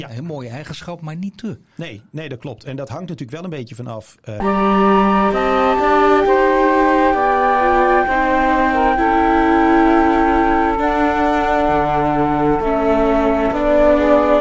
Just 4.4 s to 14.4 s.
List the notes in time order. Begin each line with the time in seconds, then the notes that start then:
4.40 G3 G4 D5 A#5
5.31 C4 D#5 A5
5.78 D4 D5
6.21 D#4 C5 G5
7.13 B3 D5
7.60 F4
8.06 C4 D#4 C5
8.73 A#4
8.96 C#4 E4 A4
10.77 D4 F#5
11.68 D3
12.59 A3 C#4 E5
13.51 B3 D4 D5
13.96 G#4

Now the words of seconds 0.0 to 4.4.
Ja. Een mooie eigenschap, maar niet te. Nee, nee, dat klopt. En dat hangt natuurlijk wel een beetje vanaf uh,